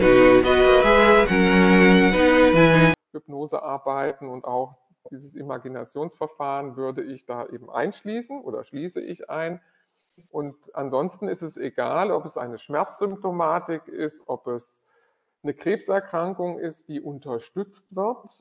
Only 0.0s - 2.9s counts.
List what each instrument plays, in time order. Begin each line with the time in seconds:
0.00 cello B2, viola D#4, violin F#4 B4
0.43 cello B3, viola F#4, violin B4 D#5
0.64 cello A#3
0.83 cello G#3, viola G#4, violin E5
1.26 cello F#3, viola C#4, violin A#4 F#5
2.11 cello B3, viola D#4, violin B4
2.53 cello E3, viola E4, violin G#5
2.72 viola D#4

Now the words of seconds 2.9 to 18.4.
Hypnosearbeiten und auch dieses Imaginationsverfahren würde ich da eben einschließen oder schließe ich ein. Und ansonsten ist es egal, ob es eine Schmerzsymptomatik ist, ob es eine Krebserkrankung ist, die unterstützt wird.